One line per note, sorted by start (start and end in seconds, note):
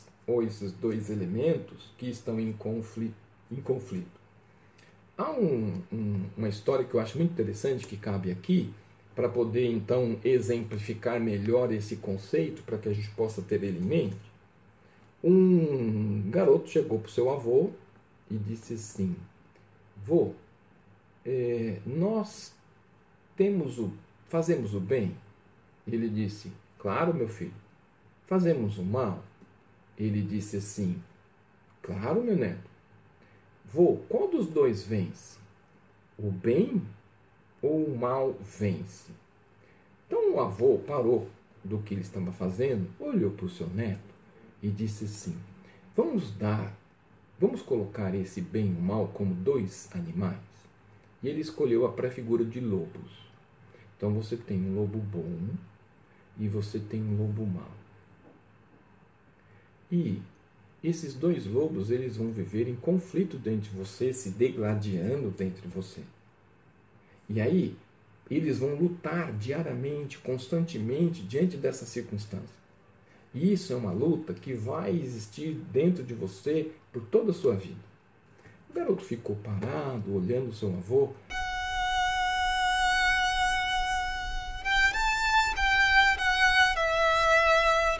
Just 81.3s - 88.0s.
81.30 84.63 F#5
84.63 84.93 G5
84.93 85.54 A5
85.56 86.17 G5
86.18 86.75 F#5
86.75 87.98 E5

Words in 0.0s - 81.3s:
ou esses dois elementos que estão em conflito? Em conflito? Há um, um, uma história que eu acho muito interessante que cabe aqui, para poder então exemplificar melhor esse conceito, para que a gente possa ter ele em mente, um garoto chegou para o seu avô e disse assim: Vô, é, nós temos o, fazemos o bem? Ele disse: Claro, meu filho. Fazemos o mal? Ele disse assim: Claro, meu neto. Vô, qual dos dois vence? O bem ou o mal vence? Então o avô parou do que ele estava fazendo, olhou para o seu neto e disse assim: Vamos dar, vamos colocar esse bem e o mal como dois animais. E ele escolheu a pré-figura de lobos. Então você tem um lobo bom e você tem um lobo mau. E esses dois lobos eles vão viver em conflito dentro de você, se degladiando dentro de você. E aí, eles vão lutar diariamente, constantemente, diante dessa circunstância. E isso é uma luta que vai existir dentro de você por toda a sua vida. O garoto ficou parado, olhando seu avô,